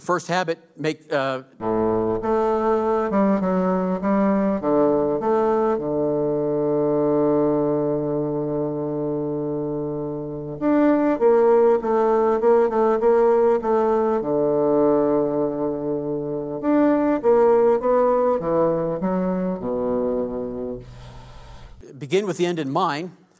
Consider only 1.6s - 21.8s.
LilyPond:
\new Staff \with { instrumentName = "bassoon" } { \time 4/4 \tempo 4 = 100 a,4 a4. g8 fis4 | g4 d4 a4 d4~ | d1~ | d2. d'4 |
ais4 a4 ais8 a8 ais4 | a4 d2.~ | d4 d'4 ais4 b4 | e4 fis4 b,2 | }